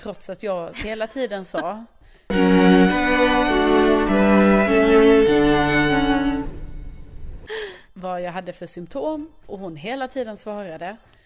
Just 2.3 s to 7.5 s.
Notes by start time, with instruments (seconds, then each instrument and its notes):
2.30 cello F#3, viola C#4, violin A#4 F#5
2.87 cello B3, viola D4, violin B4
3.47 cello A3, violin F#4
4.07 cello G3, violin B4 E5
4.66 cello A3, viola C#4, violin A4
5.25 cello D3, viola D4, violin F#5
5.88 viola C#4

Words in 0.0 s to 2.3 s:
Trots att jag hela tiden sa